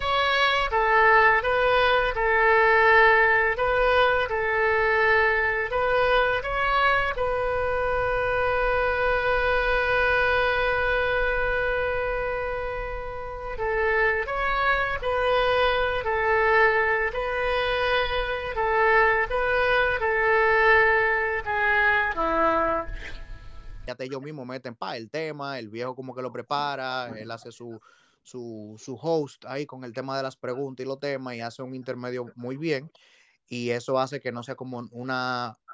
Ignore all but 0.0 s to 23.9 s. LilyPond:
\new Staff \with { instrumentName = "oboe" } { \time 4/4 \tempo 4 = 84 cis''4 a'4 b'4 a'4~ | a'4 b'4 a'2 | b'4 cis''4 b'2~ | b'1~ |
b'2. a'4 | cis''4 b'4. a'4. | b'2 a'4 b'4 | a'2 gis'4 e'4 | }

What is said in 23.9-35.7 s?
hasta ellos mismos meten pa el tema, el viejo como que lo prepara, él hace su, su, su host ahí con el tema de las preguntas y los temas y hace un intermedio muy bien y eso hace que no sea como una,